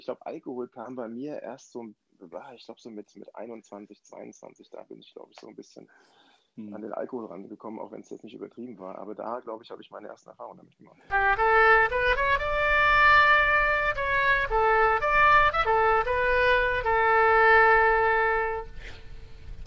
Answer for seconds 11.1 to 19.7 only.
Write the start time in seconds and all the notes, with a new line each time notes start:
11.10 G4
11.37 A4
11.90 B4
12.16 C#5
12.39 D5
13.95 C#5
14.50 A4
15.01 D5
15.52 E5
15.65 A4
16.05 B4
16.84 A4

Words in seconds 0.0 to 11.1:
Ich glaube, Alkohol kam bei mir erst so, ah, ich glaube so mit, mit 21, 22, da bin ich, glaube ich, so ein bisschen Hm. an den Alkohol rangekommen, auch wenn es jetzt nicht übertrieben war. Aber da, glaube ich, habe ich meine ersten Erfahrungen damit gemacht.